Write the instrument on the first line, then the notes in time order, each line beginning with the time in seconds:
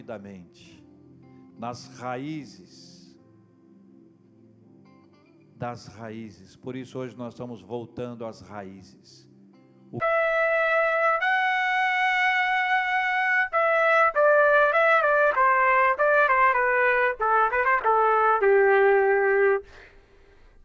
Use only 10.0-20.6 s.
trumpet
10.00 E5
11.20 F#5
13.51 E5
14.14 D5
14.72 E5
15.02 D5
15.35 C5
15.98 D5
16.28 C5
16.53 B4
17.19 A4
17.51 B4
17.65 C5
17.84 A4
18.41 G4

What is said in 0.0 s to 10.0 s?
da mente, nas raízes das raízes. Por isso hoje nós estamos voltando às raízes. O